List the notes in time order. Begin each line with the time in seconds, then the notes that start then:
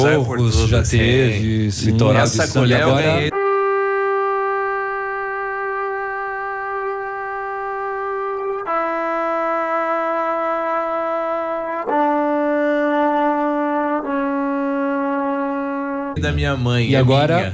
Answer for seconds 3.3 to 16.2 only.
3.31 G4
8.66 E4
11.89 D4
14.03 C#4